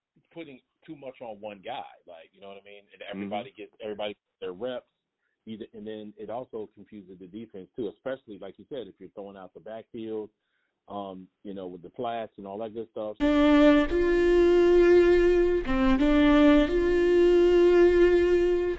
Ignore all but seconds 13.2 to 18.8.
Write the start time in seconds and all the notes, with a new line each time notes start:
13.20 D4
13.90 F4
15.65 C4
15.99 D4
16.68 F4